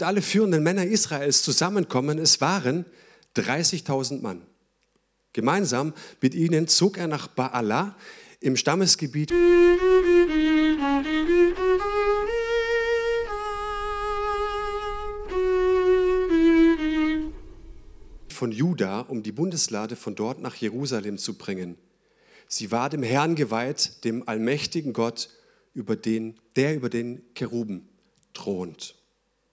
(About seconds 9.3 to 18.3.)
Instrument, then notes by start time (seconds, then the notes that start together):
viola
9.30 F4
9.78 F#4
10.03 F4
10.27 D#4
10.77 C#4
11.04 D#4
11.26 F4
11.56 F#4
11.79 G#4
12.27 A#4
13.27 G#4
15.30 F#4
16.29 E4
16.77 D#4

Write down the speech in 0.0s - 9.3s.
alle führenden Männer Israels zusammenkommen. Es waren 30.000 Mann. Gemeinsam mit ihnen zog er nach Baalah im Stammesgebiet